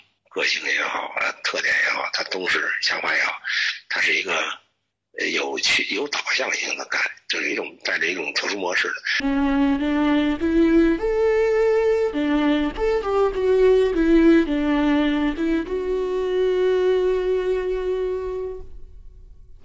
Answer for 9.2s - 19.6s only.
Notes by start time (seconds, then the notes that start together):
9.20 C#4
9.79 D4
10.40 E4
10.98 A4
12.13 D4
12.77 A4
13.02 G4
13.34 F#4
13.94 E4
14.46 D4
15.36 E4
15.66 F#4